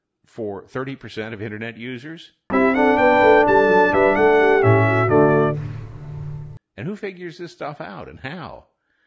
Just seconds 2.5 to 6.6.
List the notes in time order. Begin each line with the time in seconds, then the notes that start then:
2.50 C4 E4 G4 E5
2.74 D4 A4 F#5
2.97 B3 B4 G5
3.22 A3
3.46 G3 A4 A5
3.67 F#3
3.92 G3 B4 E5
4.15 A3 A4 F#5
4.39 G4
4.61 A2 C#4 E5
4.87 F#4
5.07 D3 A3 D5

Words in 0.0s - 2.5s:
for 30% of Internet users?